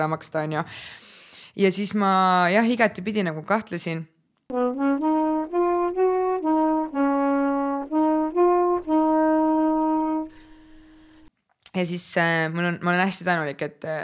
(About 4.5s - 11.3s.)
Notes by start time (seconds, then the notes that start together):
4.50 B3
4.74 C#4
4.98 D#4
5.48 F4
5.92 F#4
6.40 D#4
6.89 C#4
7.87 D#4
8.32 F4
8.84 D#4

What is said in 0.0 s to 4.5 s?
ära maksta, on ju. ja siis ma jah, igatipidi nagu kahtlesin